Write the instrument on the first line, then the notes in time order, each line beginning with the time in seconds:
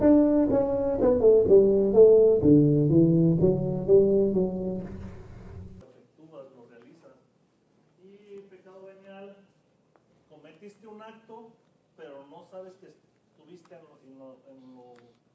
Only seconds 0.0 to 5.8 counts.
tuba
0.00 D4
0.50 C#4
1.01 B3
1.20 A3
1.48 G3
1.93 A3
2.42 D3
2.89 E3
3.40 F#3
3.86 G3
4.33 F#3